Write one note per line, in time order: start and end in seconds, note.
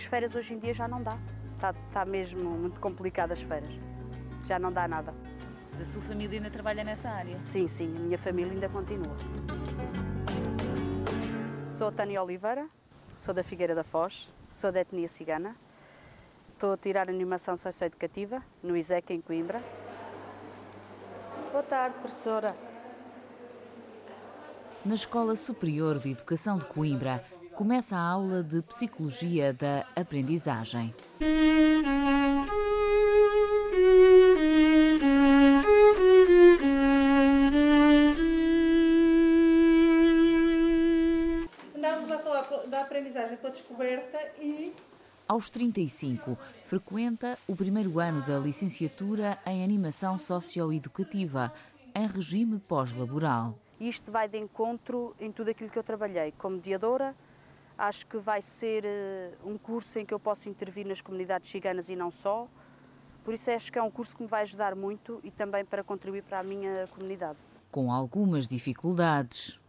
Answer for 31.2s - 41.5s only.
31.20 31.83 D#4
31.83 32.46 C#4
32.47 33.72 G#4
33.72 34.35 F#4
34.35 34.98 D#4
35.00 35.63 C#4
35.63 35.95 G#4
35.97 36.26 F#4
36.26 36.57 F4
36.60 37.52 C#4
37.52 38.15 D4
38.16 41.47 E4